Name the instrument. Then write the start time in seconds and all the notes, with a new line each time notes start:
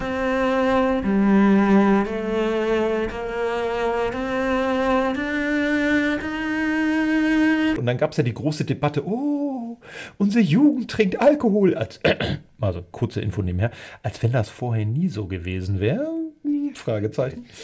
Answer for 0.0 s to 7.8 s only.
cello
0.00 C4
1.03 G3
2.05 A3
3.10 A#3
4.12 C4
5.15 D4
6.21 D#4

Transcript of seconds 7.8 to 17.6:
Und dann gab es ja die große Debatte, oh, unsere Jugend trinkt Alkohol. Als, also kurze Info nebenher, als wenn das vorher nie so gewesen wäre. Fragezeichen.